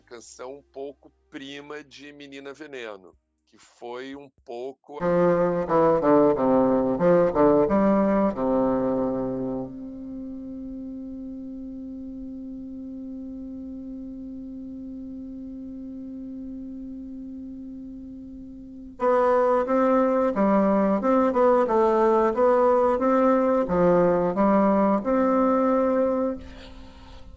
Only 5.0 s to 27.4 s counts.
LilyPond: \new Staff \with { instrumentName = "bassoon" } { \time 4/4 \tempo 4 = 90 f4 e8 d8 c4 f8 d8 | g4 c2 c'4~ | c'1~ | c'1~ |
c'1~ | c'4 b4 c'4 g4 | c'8 b8 a4 b4 c'4 | f4 g4 c'2 | }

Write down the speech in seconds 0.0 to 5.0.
canção um pouco prima de Menina Veneno, que foi um pouco